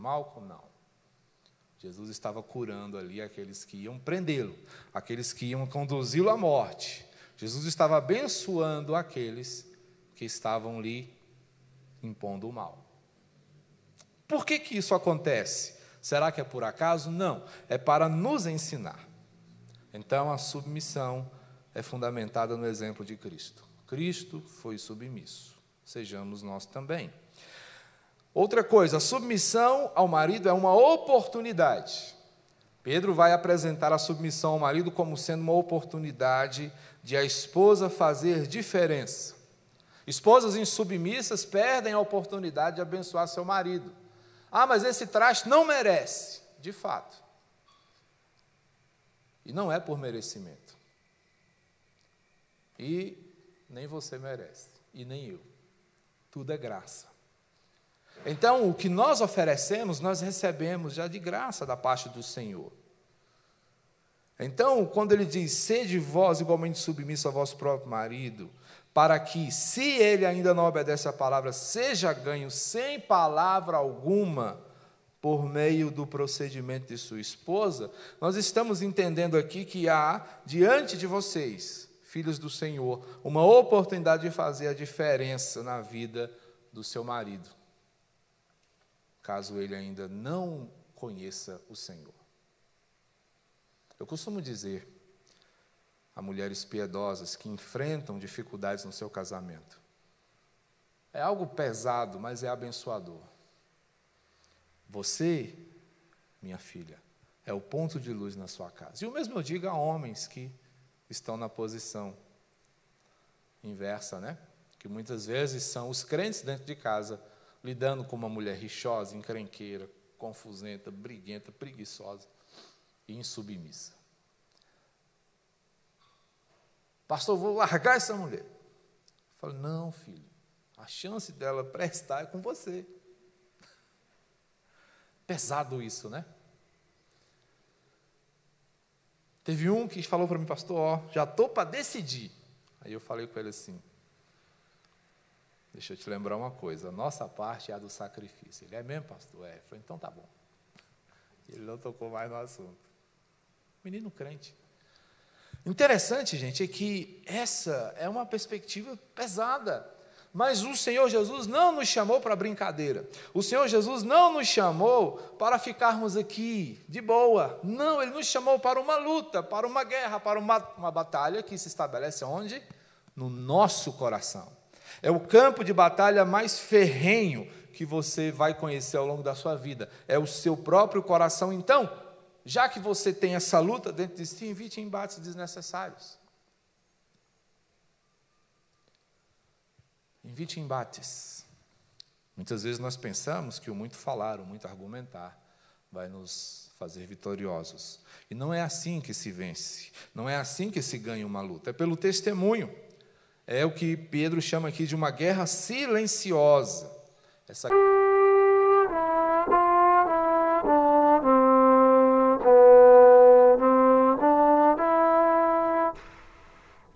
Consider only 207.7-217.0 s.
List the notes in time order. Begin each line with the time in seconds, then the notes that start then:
207.70 G4
208.88 E4
209.50 F4
210.05 E4
210.65 D4
211.21 C4
212.43 B3
213.58 C4
214.20 D4
214.77 E4